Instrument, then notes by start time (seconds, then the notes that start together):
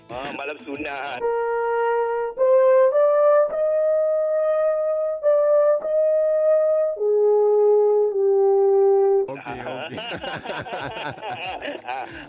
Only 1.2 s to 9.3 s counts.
horn
1.20 A#4
2.37 C5
2.92 D5
3.50 D#5
5.22 D5
5.81 D#5
6.96 G#4
8.11 G4